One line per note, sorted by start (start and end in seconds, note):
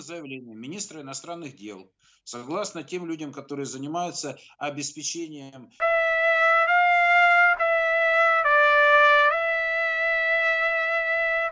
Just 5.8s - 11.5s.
5.80 6.67 E5
6.67 7.55 F5
7.58 8.44 E5
8.44 9.30 D5
9.30 11.51 E5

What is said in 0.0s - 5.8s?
заявлению министра иностранных дел, согласно тем людям, которые занимаются обеспечением